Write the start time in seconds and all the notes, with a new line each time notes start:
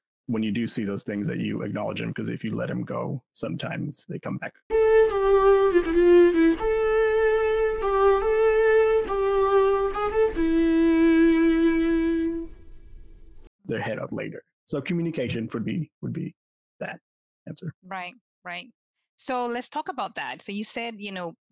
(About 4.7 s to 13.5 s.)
4.70 A4
5.10 G4
5.71 F4
5.85 E4
5.94 F4
6.34 E4
6.59 A4
7.81 G4
8.21 A4
9.08 G4
9.94 G#4
10.12 A4
10.35 E4